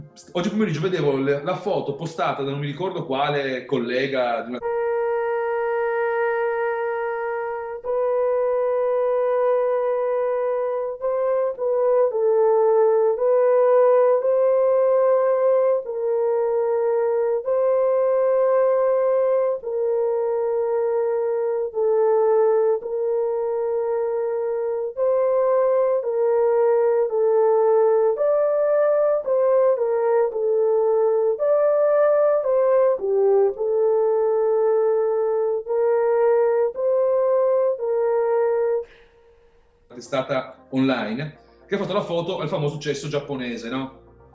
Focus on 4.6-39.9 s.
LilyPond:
\new Staff \with { instrumentName = "horn" } { \time 4/4 \tempo 4 = 56 ais'2. b'4~ | b'2 c''8 b'8 a'4 | b'4 c''4. ais'4. | c''2 ais'2 |
a'4 ais'2 c''4 | ais'4 a'4 d''4 c''8 ais'8 | a'4 d''4 c''8 g'8 a'4~ | a'4 ais'4 c''4 ais'4 | }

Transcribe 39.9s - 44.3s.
testata online, che ha fatto la foto al famoso cesso giapponese, no?